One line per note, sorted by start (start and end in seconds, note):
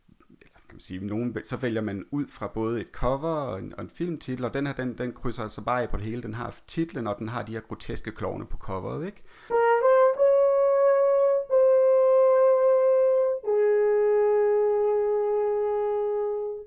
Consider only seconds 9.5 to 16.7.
9.50 9.81 A#4
9.81 10.14 C5
10.16 11.47 C#5
11.49 13.44 C5
13.44 16.67 G#4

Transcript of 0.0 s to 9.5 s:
kan man sige, nogen, så vælger man ud fra både et cover og en, og en filmtitel, og den her, den, den krydser altså bare af på det hele. Den har titlen, og den har de her groteske klovne på coveret, ikke?